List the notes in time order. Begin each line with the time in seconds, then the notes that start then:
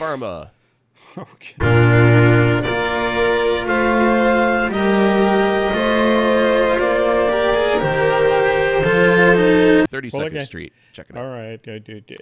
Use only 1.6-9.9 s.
1.60 A#2 D4 F4 A#4
2.62 A#3 A#4 D5
2.68 F4
3.66 A3 C5 F5
4.68 G3 G4 A#4 D#5
5.72 A3 F4 C5
6.78 A#3 D5
7.29 G4 A#4
7.54 G#4
7.79 D#3 G4 C5
8.83 F3 F4 A4
9.35 D#4